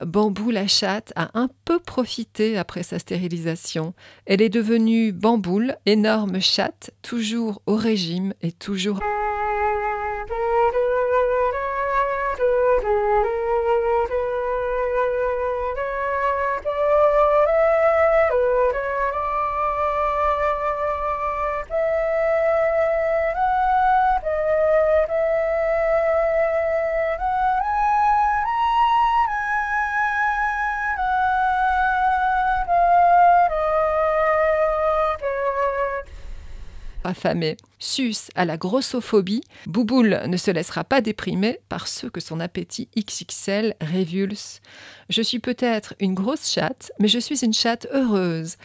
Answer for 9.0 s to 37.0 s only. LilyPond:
\new Staff \with { instrumentName = "flute" } { \time 4/4 \tempo 4 = 71 gis'4. ais'8 b'4 cis''4 | b'8 gis'8 ais'4 b'2 | cis''4 d''4 e''4 b'8 cis''8 | d''2. e''4~ |
e''4 fis''4 dis''4 e''4~ | e''4. fis''8 gis''4 ais''4 | gis''2 fis''2 | f''4 dis''2 cis''4 | }